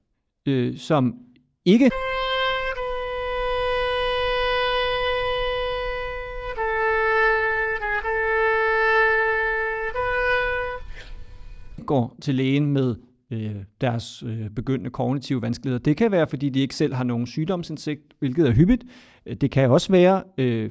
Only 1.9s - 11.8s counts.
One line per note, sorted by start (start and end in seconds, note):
1.90 2.75 C5
2.75 6.55 B4
6.56 7.80 A4
7.80 8.01 G#4
8.03 9.93 A4
9.94 10.78 B4